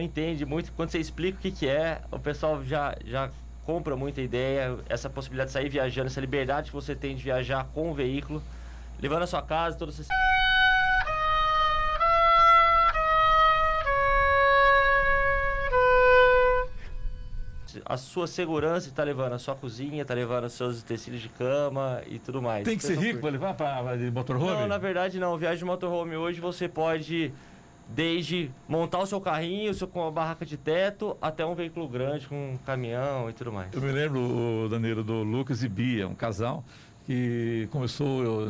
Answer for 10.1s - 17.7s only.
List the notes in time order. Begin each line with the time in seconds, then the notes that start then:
10.10 F#5
11.05 D#5
11.99 E5
12.93 D#5
13.85 C#5
15.71 B4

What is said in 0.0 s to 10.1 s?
entende muito. Quando você explica o que, que é, o pessoal já, já compra muita ideia, essa possibilidade de sair viajando, essa liberdade que você tem de viajar com o veículo levando a sua casa, toda